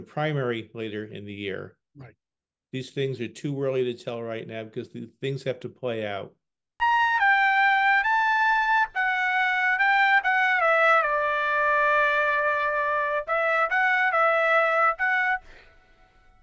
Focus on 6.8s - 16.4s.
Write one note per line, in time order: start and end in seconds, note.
6.80 7.19 A#5
7.19 8.03 G5
8.03 8.88 A5
8.95 9.78 F#5
9.78 10.21 G5
10.23 10.60 F#5
10.60 11.02 E5
11.02 13.25 D5
13.27 13.69 E5
13.69 14.12 F#5
14.12 14.97 E5
14.98 15.40 F#5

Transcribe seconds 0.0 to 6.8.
primary later in the year. Right. These things are too early to tell right now because the things have to play out.